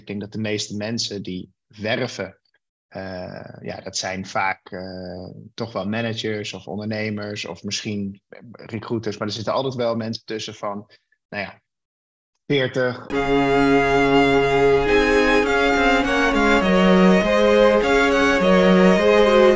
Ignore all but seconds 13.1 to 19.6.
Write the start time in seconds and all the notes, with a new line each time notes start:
13.10 C#3 C#4 G#4 F5
14.86 C4 D#4 G#5
15.43 C#4 F5
15.76 C4
16.04 A#3 C#5 F#5
16.33 G#3 F5
16.61 F#3 A#4 D#5
17.22 G#3 G#4 C5
17.82 C#4 C#5 F5
18.10 F#5
18.39 F#3 A#4 D#5
18.96 G#3 G#4 C5
19.26 F#4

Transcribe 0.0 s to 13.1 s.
Ik denk dat de meeste mensen die werven... ja, dat zijn vaak toch wel managers of ondernemers of misschien recruiters. Maar er zitten altijd wel mensen tussen van... Nou ja, 40